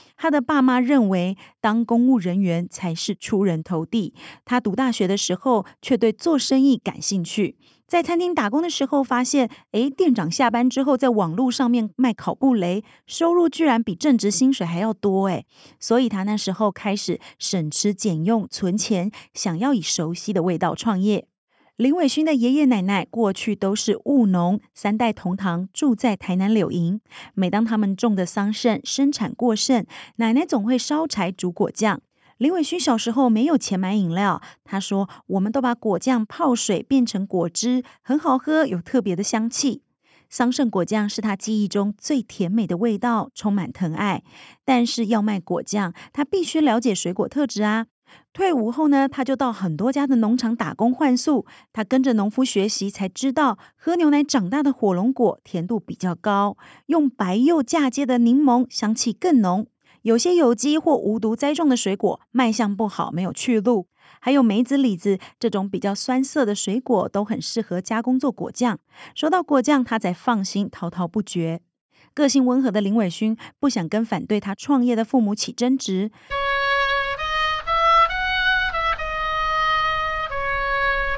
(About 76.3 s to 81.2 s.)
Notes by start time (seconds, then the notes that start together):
76.30 C#5
77.17 D#5
77.66 E5
78.09 F#5
78.73 E5
78.97 D#5
80.30 C#5